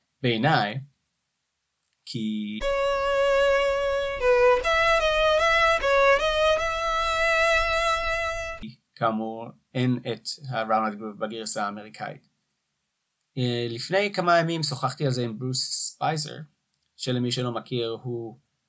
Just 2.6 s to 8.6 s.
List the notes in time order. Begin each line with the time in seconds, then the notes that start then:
2.61 C#5
4.19 B4
4.64 E5
4.99 D#5
5.39 E5
5.81 C#5
6.19 D#5
6.58 E5